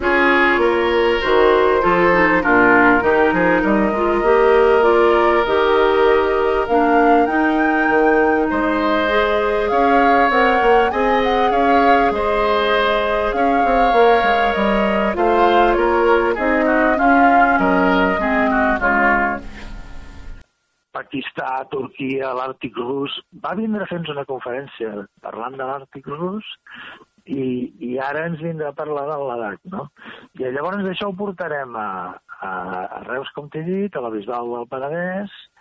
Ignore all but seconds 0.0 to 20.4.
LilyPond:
<<
  \new Staff \with { instrumentName = "flute" } { \time 4/4 \tempo 4 = 99 cis''2 c''2 | ais'2 dis''2 | d''4 dis''2 f''4 | g''2 dis''2 |
f''4 fis''4 gis''8 fis''8 f''4 | dis''2 f''2 | dis''4 f''4 cis''4 dis''4 | f''4 dis''2 cis''4 | }
  \new Staff \with { instrumentName = "oboe" } { \time 4/4 gis'4 ais'2 a'4 | f'4 g'8 gis'8 ais'2~ | ais'1~ | ais'2 c''2 |
cis''2 dis''4 cis''4 | c''2 cis''2~ | cis''4 c''4 ais'4 gis'8 fis'8 | f'4 ais'4 gis'8 fis'8 f'4 | }
  \new Staff \with { instrumentName = "clarinet" } { \time 4/4 f'2 fis'4 f'8 dis'8 | d'4 dis'4. f'8 g'4 | f'4 g'2 d'4 | dis'2. gis'4~ |
gis'4 ais'4 gis'2~ | gis'2. ais'4~ | ais'4 f'2 dis'4 | cis'2 c'4 gis4 | }
  \new Staff \with { instrumentName = "bassoon" } { \time 4/4 cis'4 ais4 dis4 f4 | ais,4 dis8 f8 g8 gis8 ais4~ | ais4 dis2 ais4 | dis'4 dis4 gis2 |
cis'4 c'8 ais8 c'4 cis'4 | gis2 cis'8 c'8 ais8 gis8 | g4 a4 ais4 c'4 | cis'4 fis4 gis4 cis4 | }
>>